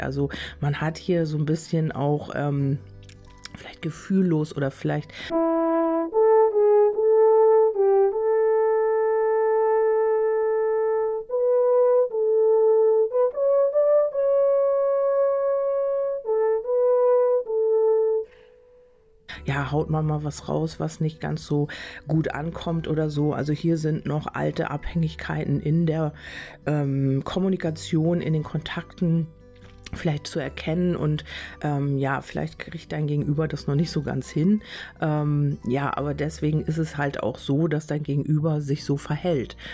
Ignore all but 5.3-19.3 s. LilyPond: \new Staff \with { instrumentName = "horn" } { \time 4/4 \tempo 4 = 148 e'2 a'4 gis'4 | a'2 g'4 a'4~ | a'1~ | a'2~ a'8. b'4~ b'16~ |
b'8. a'2~ a'8 b'8 cis''16~ | cis''8. d''4 cis''2~ cis''16~ | cis''2. a'4 | b'2 a'2 | }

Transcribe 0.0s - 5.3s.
Also man hat hier so ein bisschen auch ähm, vielleicht gefühllos oder vielleicht